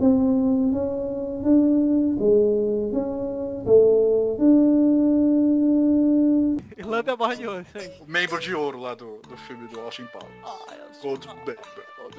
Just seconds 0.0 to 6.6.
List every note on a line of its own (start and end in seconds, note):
0.00 0.72 C4
0.72 1.43 C#4
1.43 2.16 D4
2.19 2.92 G#3
2.92 3.65 C#4
3.66 4.38 A3
4.38 6.58 D4